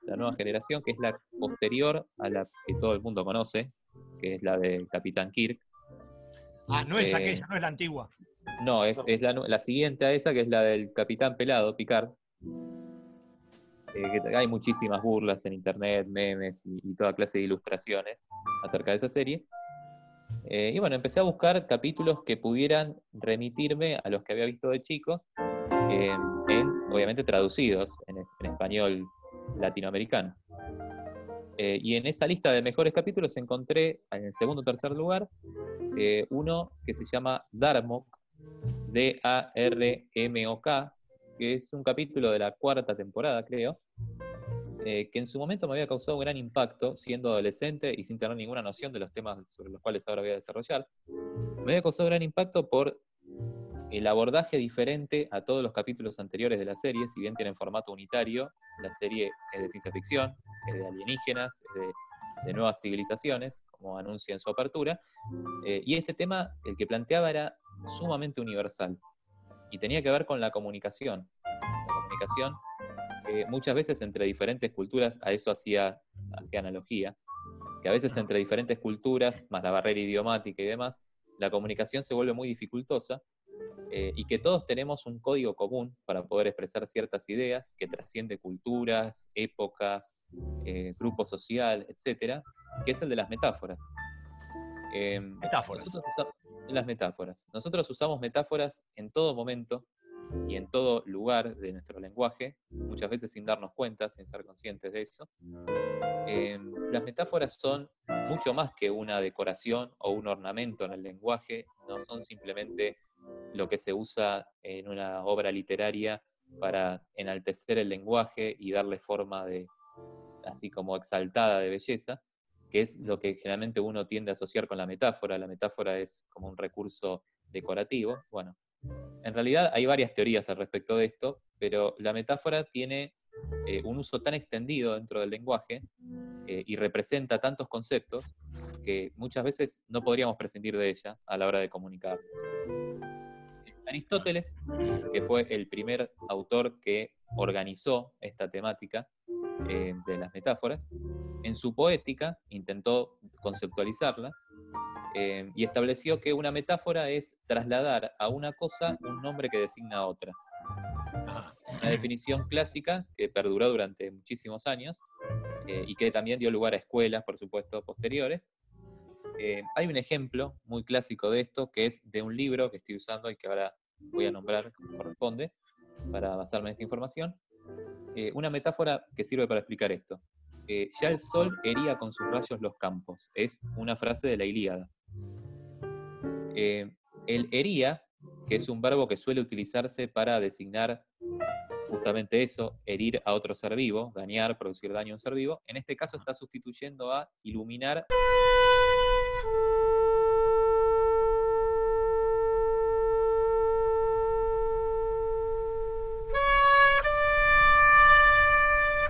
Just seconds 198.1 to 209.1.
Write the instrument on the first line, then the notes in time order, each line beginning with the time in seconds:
oboe
198.10 B4
199.43 A4
206.33 C#5
207.03 D5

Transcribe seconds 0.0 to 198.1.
la nueva generación, que es la posterior a la que todo el mundo conoce, que es la de Capitán Kirk. Ah, no es Eh, aquella, no es la antigua. No, es, es la, siguiente a esa, que es la del Capitán Pelado, Picard. Eh, que hay muchísimas burlas en internet, memes y, y toda clase de ilustraciones acerca de esa serie. Eh, y bueno, empecé a buscar capítulos que pudieran remitirme a los que había visto de chico, eh, en, obviamente traducidos en, español latinoamericano. Eh, y en esa lista de mejores capítulos encontré en el segundo o tercer lugar eh, uno que se llama Darmok, D-A-R-M-O-K, que es un capítulo de la cuarta temporada, creo, que en su momento me había causado un gran impacto, siendo adolescente y sin tener ninguna noción de los temas sobre los cuales ahora voy a desarrollar. Me había causado gran impacto por el abordaje diferente a todos los capítulos anteriores de la serie, si bien tienen formato unitario, la serie es de ciencia ficción, es de alienígenas, es de, nuevas civilizaciones, como anuncia en su apertura, eh, y este tema, el que planteaba, era sumamente universal y tenía que ver con la comunicación. La comunicación, muchas veces entre diferentes culturas, a eso hacía, hacía analogía, que a veces entre diferentes culturas, más la barrera idiomática y demás, la comunicación se vuelve muy dificultosa eh, y que todos tenemos un código común para poder expresar ciertas ideas que trasciende culturas, épocas, eh, grupo social, etcétera, que es el de las metáforas. Eh, Metáforas. nosotros usa- las metáforas. Nosotros usamos metáforas en todo momento y en todo lugar de nuestro lenguaje, muchas veces sin darnos cuenta, sin ser conscientes de eso. Eh, las metáforas son mucho más que una decoración o un ornamento en el lenguaje, no son simplemente lo que se usa en una obra literaria para enaltecer el lenguaje y darle forma de así como exaltada de belleza, que es lo que generalmente uno tiende a asociar con la metáfora. La metáfora es como un recurso decorativo. Bueno, en realidad hay varias teorías al respecto de esto, pero la metáfora tiene eh, un uso tan extendido dentro del lenguaje eh, y representa tantos conceptos que muchas veces no podríamos prescindir de ella a la hora de comunicar. Aristóteles, que fue el primer autor que organizó esta temática eh, de las metáforas, en su poética intentó conceptualizarla eh, y estableció que una metáfora es trasladar a una cosa un nombre que designa a otra. Una definición clásica que perduró durante muchísimos años eh, y que también dio lugar a escuelas, por supuesto, posteriores. Eh, hay un ejemplo muy clásico de esto que es de un libro que estoy usando y que ahora voy a nombrar como corresponde para basarme en esta información. Eh, una metáfora que sirve para explicar esto. Eh, ya el sol hería con sus rayos los campos. Es una frase de la Ilíada. Eh, el hería, que es un verbo que suele utilizarse para designar justamente eso, herir a otro ser vivo, dañar, producir daño a un ser vivo, en este caso está sustituyendo a iluminar